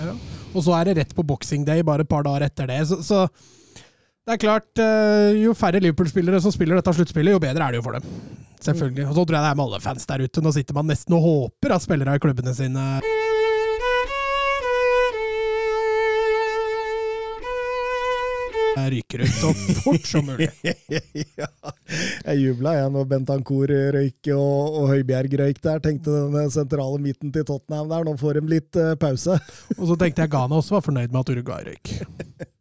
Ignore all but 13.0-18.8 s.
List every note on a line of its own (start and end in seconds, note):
13.01 13.79 A4
13.79 14.06 B4
14.07 14.61 C#5
14.61 15.12 B4
15.12 17.39 A4
17.42 18.49 B4
18.52 18.76 A4